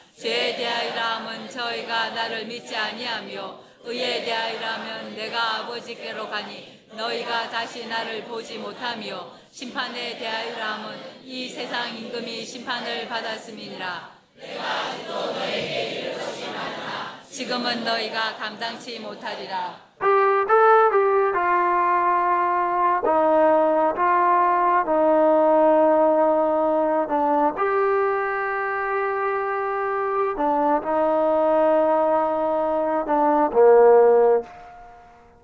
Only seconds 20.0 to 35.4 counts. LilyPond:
\new Staff \with { instrumentName = "trombone" } { \time 4/4 \tempo 4 = 133 g'4 a'4 g'4 f'4~ | f'2~ f'8. dis'4~ dis'16~ | dis'8. f'2 dis'4~ dis'16~ | dis'2.~ dis'8. d'16~ |
d'8. g'2.~ g'16~ | g'2. d'4 | dis'1~ | dis'4 d'4 ais2 | }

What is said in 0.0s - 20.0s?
죄에 대하여라 함은 저희가 나를 믿지 아니하며 의에 대하여라면 내가 아버지께로 가니 너희가 다시 나를 보지 못하며 심판에 대하여라 함은 이 세상 임금이 심판을 받았음이니라. 내가 아직도 너에게 이를 것이 많으나 지금은 너희가 감당치 못하리라.